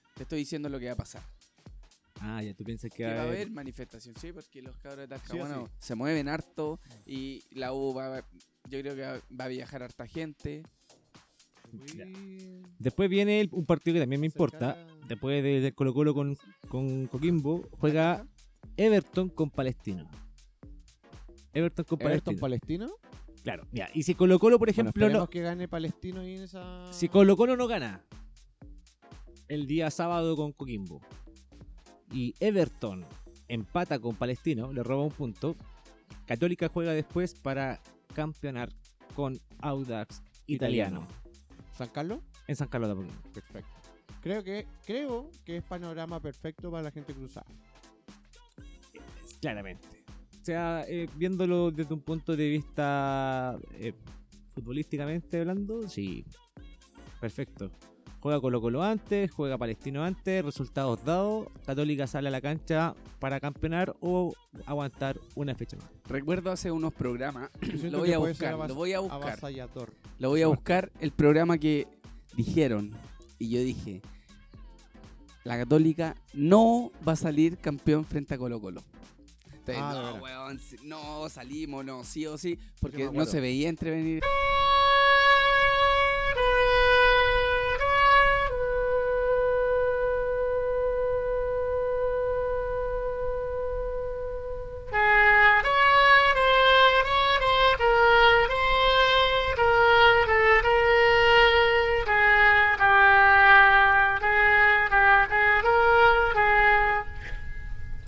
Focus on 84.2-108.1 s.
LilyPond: \new Staff \with { instrumentName = "oboe" } { \time 4/4 \tempo 4 = 84 cis''2. b'4~ | b'4 cis''4 b'2~ | b'1~ | b'2. gis'4 |
cis''4 c''4 cis''8 c''8 ais'4 | c''4. ais'4 a'8 ais'4~ | ais'4 gis'4 g'2 | gis'4 g'8 gis'8 ais'4 gis'4 | }